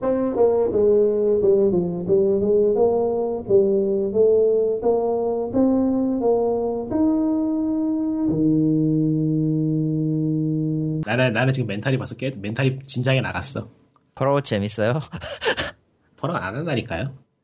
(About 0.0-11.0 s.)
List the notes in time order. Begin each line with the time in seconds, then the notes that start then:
0.02 C4
0.36 A#3
0.72 G#3
1.41 G3
1.71 F3
2.07 G3
2.40 G#3
2.75 A#3
3.48 G3
4.12 A3
4.82 A#3
5.53 C4
6.20 A#3
6.90 D#4
8.28 D#3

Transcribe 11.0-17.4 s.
나는 나는 지금 멘탈이 벌써 깨 멘탈이 진작에 나갔어. 폴아웃 재밌어요. 폴아웃 안 한다니까요.